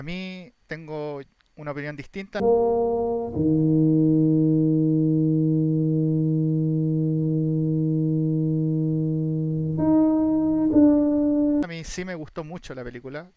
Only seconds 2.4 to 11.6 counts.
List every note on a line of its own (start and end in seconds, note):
2.40 3.32 A#3
3.35 9.77 D#3
9.77 10.70 D#4
10.72 11.63 D4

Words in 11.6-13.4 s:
A mí sí me gustó mucho la película.